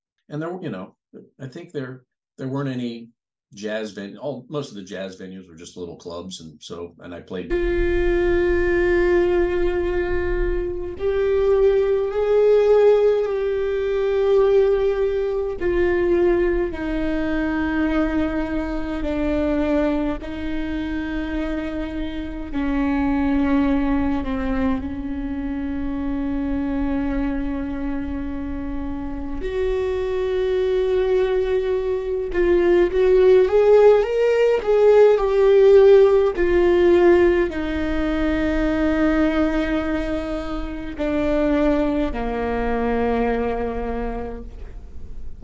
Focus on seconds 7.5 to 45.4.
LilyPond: \new Staff \with { instrumentName = "viola" } { \time 4/4 \tempo 4 = 52 f'2. g'4 | gis'4 g'2 f'4 | dis'2 d'4 dis'4~ | dis'4 cis'4. c'8 cis'4~ |
cis'2. fis'4~ | fis'4. f'8 fis'8 gis'8 ais'8 gis'8 | g'4 f'4 dis'2~ | dis'4 d'4 ais2 | }